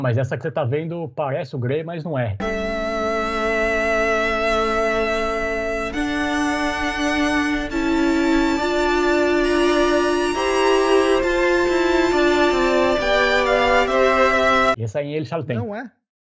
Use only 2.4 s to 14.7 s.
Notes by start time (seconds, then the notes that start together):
2.40 A3 C#4 A4 E5
5.92 D4 F#5
7.70 C#4 E4 A5
8.56 D4 F4 D5
9.43 A#5
10.34 E4 G4 C5
11.22 F4 A5
11.68 E4
12.11 D4 D5
12.51 C4
12.99 B3 G4 G5
13.45 F5
13.86 C4 C5 E5
14.32 E5